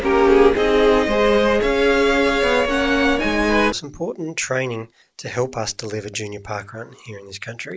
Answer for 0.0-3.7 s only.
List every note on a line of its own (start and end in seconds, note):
0.00 0.53 A#3
0.00 0.54 C#4
0.00 0.54 G4
0.00 0.29 A#4
0.29 0.56 G#4
0.54 1.06 C4
0.54 1.08 D#4
0.54 1.07 G#4
0.54 1.61 D#5
1.06 1.59 G#3
1.06 2.68 G#4
1.06 1.60 C5
1.61 2.42 C#4
1.61 3.46 C#5
1.61 2.67 F5
2.42 2.64 B3
2.64 3.17 A#3
2.64 3.18 C#4
2.64 3.19 F#5
3.18 3.72 G#3
3.18 3.72 D#4
3.18 3.72 G#5
3.48 3.72 B4